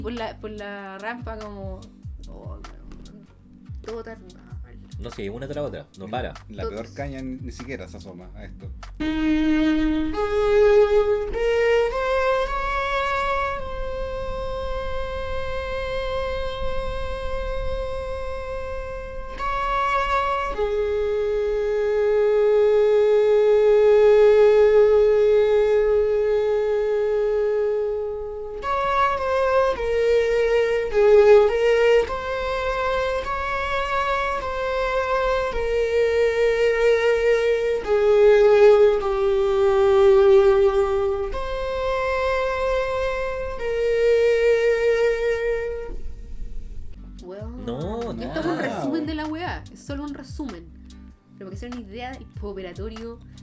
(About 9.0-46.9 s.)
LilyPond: \new Staff \with { instrumentName = "viola" } { \time 4/4 \tempo 4 = 52 dis'4 gis'4 ais'8 c''8 cis''4 | c''1~ | c''4 cis''4 gis'2~ | gis'1~ |
gis'4 cis''8 c''8 ais'4 gis'8 ais'8 | c''4 cis''4 c''4 ais'4~ | ais'4 gis'4 g'2 | c''2 ais'2 | }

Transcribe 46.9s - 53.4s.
Weón. No, no. Esto es un resumen de la weá. Es solo un resumen. Pero para que se den una idea, el postoperatorio,